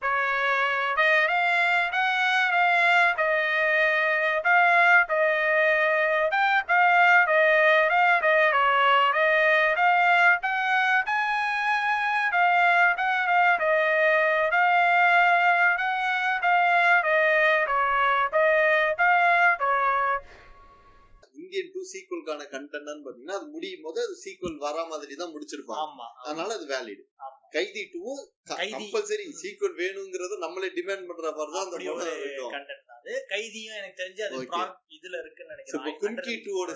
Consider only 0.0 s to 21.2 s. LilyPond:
\new Staff \with { instrumentName = "trumpet" } { \time 4/4 \tempo 4 = 95 cis''4. dis''8 f''4 fis''4 | f''4 dis''2 f''4 | dis''2 g''8 f''4 dis''8~ | dis''8 f''8 dis''8 cis''4 dis''4 f''8~ |
f''8 fis''4 gis''2 f''8~ | f''8 fis''8 f''8 dis''4. f''4~ | f''4 fis''4 f''4 dis''4 | cis''4 dis''4 f''4 cis''4 | }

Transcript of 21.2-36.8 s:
இந்தியன் டூ சீக்வல்கான கண்டென்ட்னு பாத்தீங்கன்னா அது முடியும் போது அது சீக்வல் வரா மாதிரி தான் முடிச்சிருப்பாங்க. ஆமா அதனால அது வேலிட். கைதி டூவும் கைதி. கம்பல்சரி சீக்வல் வேணுங்கிறத நம்மளே டிமாண்ட் பண்ற மாதிரி தான் அந்த அது கைதியும் எனக்கு தெரிஞ்சு அது இதுல இருக்குன்னு நினைக்கிறேன். கும்கி டூவோட.